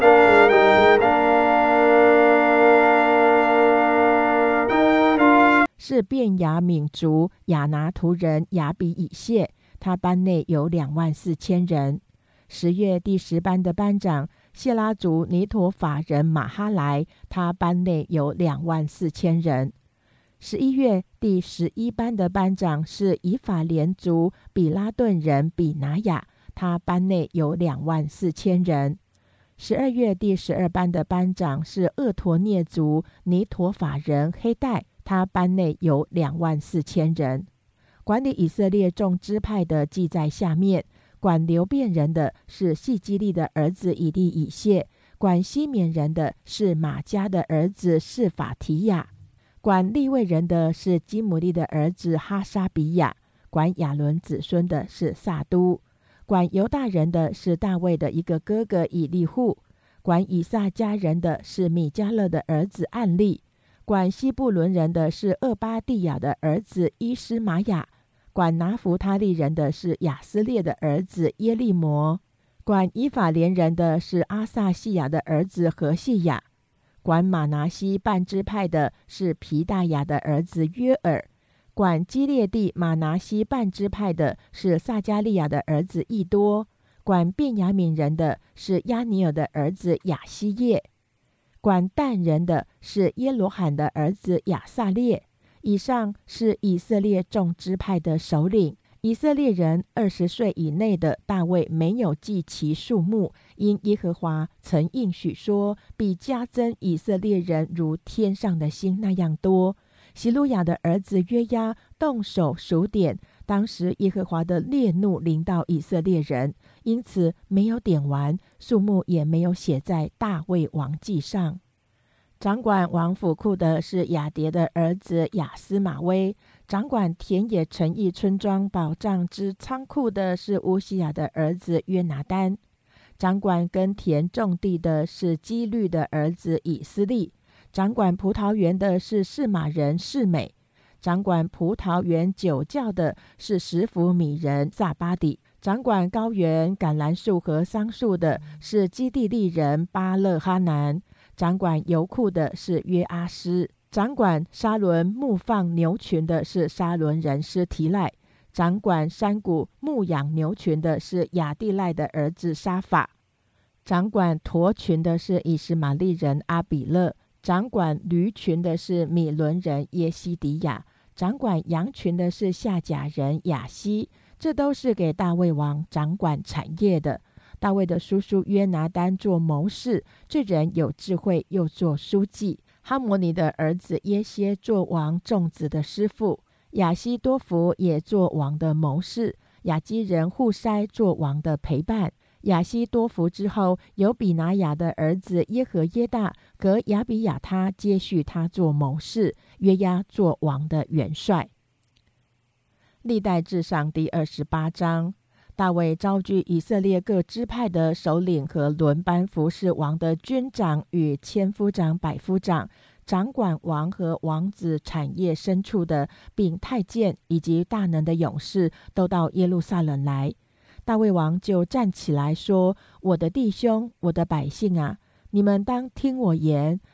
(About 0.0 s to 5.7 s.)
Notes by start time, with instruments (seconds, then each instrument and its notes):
0.00 tuba A#3, trombone D4, horn A#4, trumpet F5
0.26 tuba G#3
0.48 tuba G3, trombone D#4, trumpet G5
0.76 tuba G#3
0.99 tuba A#3, trombone D4, trumpet F5
4.68 trombone D#4, tuba D#4, trumpet G5
5.17 tuba D4, trombone F4, trumpet F5